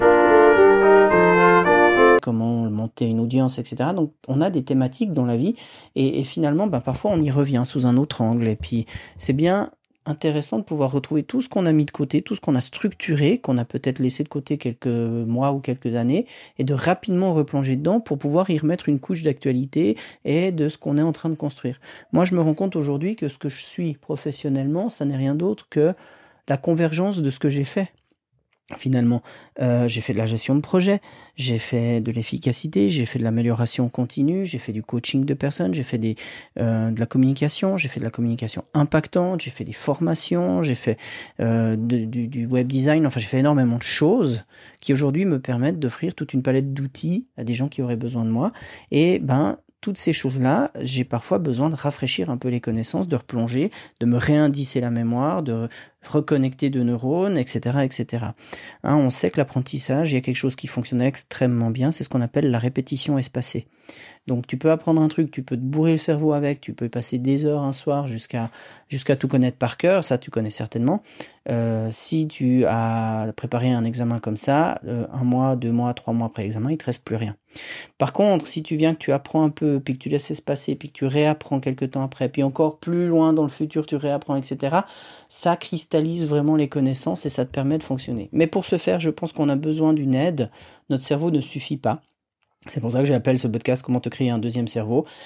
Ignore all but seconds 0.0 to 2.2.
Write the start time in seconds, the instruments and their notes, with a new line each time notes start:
0.00 tuba A#3, trombone D4, horn F4, trumpet A#4
0.28 tuba A3
0.55 tuba G3, horn G4
0.82 trombone D#4
1.09 tuba F3, horn A4, trumpet C5
1.38 trombone F4
1.64 tuba A#3, trombone D4, horn F4, trumpet D5
1.95 tuba A3, trombone C4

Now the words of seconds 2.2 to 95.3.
Comment monter une audience, etc. Donc, on a des thématiques dans la vie. Et, finalement, bah, parfois, on y revient sous un autre angle. Et puis, c'est bien intéressant de pouvoir retrouver tout ce qu'on a mis de côté, tout ce qu'on a structuré, qu'on a peut-être laissé de côté quelques mois ou quelques années, et de rapidement replonger dedans pour pouvoir y remettre une couche d'actualité et de ce qu'on est en train de construire. Moi, je me rends compte aujourd'hui que ce que je suis professionnellement, ça n'est rien d'autre que la convergence de ce que j'ai fait finalement. Euh, j'ai fait de la gestion de projet, j'ai fait de l'efficacité, j'ai fait de l'amélioration continue, j'ai fait du coaching de personnes, j'ai fait des, euh, de la communication, j'ai fait de la communication impactante, j'ai fait des formations, j'ai fait euh, du, du, web design, enfin j'ai fait énormément de choses qui aujourd'hui me permettent d'offrir toute une palette d'outils à des gens qui auraient besoin de moi. Et ben toutes ces choses-là, j'ai parfois besoin de rafraîchir un peu les connaissances, de replonger, de me réindicer la mémoire, de reconnecter de neurones, etc., etc. Hein, on sait que l'apprentissage, il y a quelque chose qui fonctionne extrêmement bien, c'est ce qu'on appelle la répétition espacée. Donc tu peux apprendre un truc, tu peux te bourrer le cerveau avec, tu peux passer des heures un soir jusqu'à tout connaître par cœur, ça tu connais certainement. Euh, si tu as préparé un examen comme ça, euh, un mois, deux mois, trois mois après l'examen, il te reste plus rien. Par contre, si tu viens que tu apprends un peu, puis que tu laisses se passer, puis que tu réapprends quelques temps après, puis encore plus loin dans le futur tu réapprends, etc. Ça cristallise vraiment les connaissances et ça te permet de fonctionner. Mais pour ce faire, je pense qu'on a besoin d'une aide. Notre cerveau ne suffit pas. C'est pour ça que j'appelle ce podcast Comment te créer un deuxième cerveau.